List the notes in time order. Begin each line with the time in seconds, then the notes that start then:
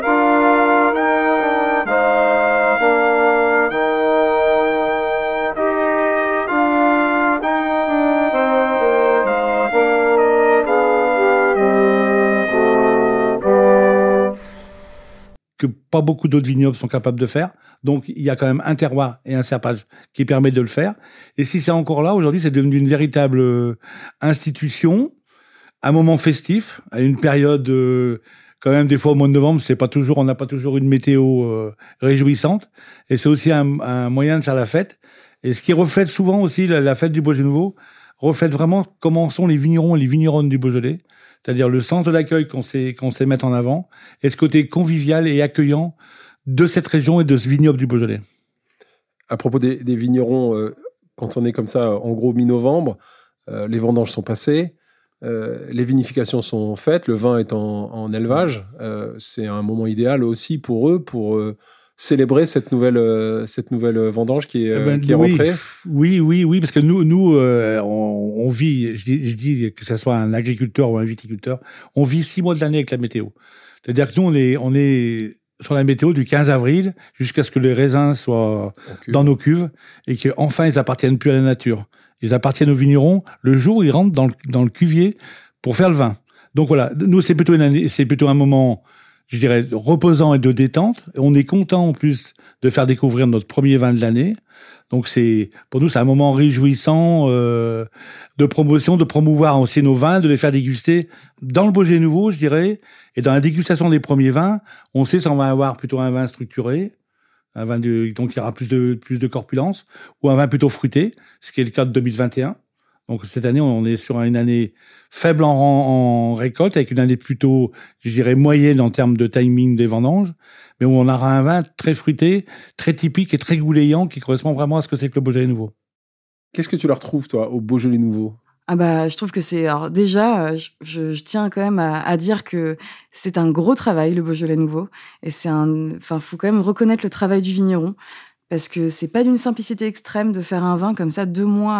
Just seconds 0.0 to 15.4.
0.00 D4 F4 A#4 F5
0.92 D#4 G5
1.40 D4
1.85 G#3 D#4 C5 F5
2.78 A#3 D4 A#4
3.70 D#3 D#4 G5
5.55 D#4 G4 D#5
6.47 D4 F4 F5
7.42 D#4 G5
7.87 D4
8.31 C4 C5
8.79 A#3
9.23 G#3 F5
9.70 A#3 D4 A#4
10.17 D#5
10.63 B3 G#4 F5
11.14 G4
11.55 G3 C4 D#5
12.47 C3 A3 F#4
13.40 G3 B3 G4 D5